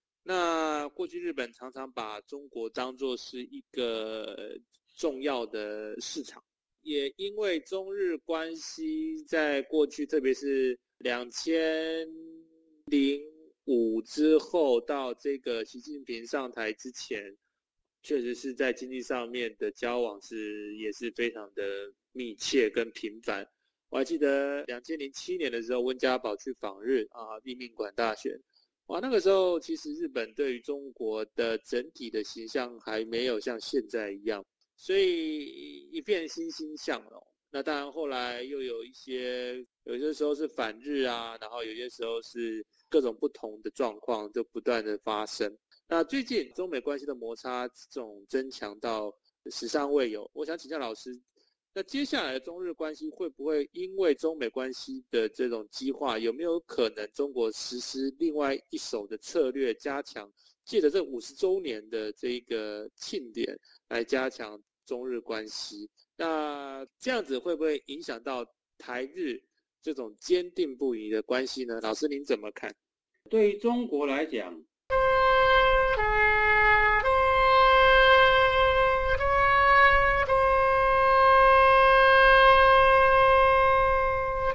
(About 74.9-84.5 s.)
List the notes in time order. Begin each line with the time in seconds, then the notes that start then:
74.90 C5
75.97 G#4
77.03 C5
79.19 C#5
80.27 C5